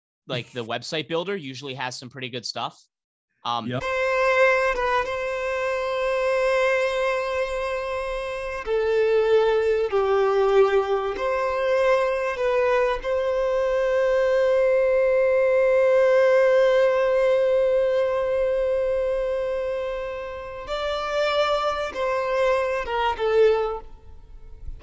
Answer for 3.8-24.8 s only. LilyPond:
\new Staff \with { instrumentName = "violin" } { \time 4/4 \tempo 4 = 96 c''4. b'8 c''2~ | c''2.~ c''8. a'16~ | a'4.~ a'16 g'2 c''16~ | c''4.~ c''16 b'4 c''4~ c''16~ |
c''1~ | c''1~ | c''2. d''4~ | d''4 c''4. ais'8 a'4 | }